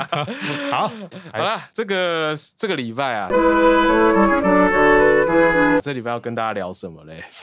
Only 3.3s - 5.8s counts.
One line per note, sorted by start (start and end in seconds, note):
3.30 3.87 G#3
3.30 4.43 E4
3.30 3.86 B4
3.30 4.14 B4
3.87 4.14 A3
3.87 4.41 C#5
4.14 4.28 G3
4.14 4.27 A4
4.27 4.43 C#4
4.27 4.41 G#4
4.41 4.71 F#3
4.41 4.70 D4
4.41 5.26 A4
4.41 4.68 D5
4.70 5.26 D3
4.70 5.25 F#4
4.70 4.98 C#5
4.98 5.80 B4
5.26 5.80 E3
5.26 5.53 E4
5.26 5.80 G#4
5.53 5.80 D4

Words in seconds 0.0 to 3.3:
好，好了，这个这个礼拜啊。